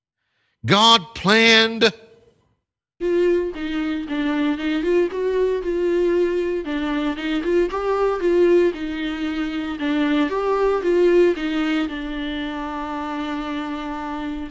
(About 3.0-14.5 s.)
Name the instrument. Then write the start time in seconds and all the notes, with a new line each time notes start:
viola
3.00 F4
3.54 D#4
4.08 D4
4.57 D#4
4.82 F4
5.11 F#4
5.62 F4
6.64 D4
7.16 D#4
7.43 F4
7.70 G4
8.20 F4
8.74 D#4
9.79 D4
10.29 G4
10.82 F4
11.35 D#4
11.88 D4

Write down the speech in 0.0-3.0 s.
God planned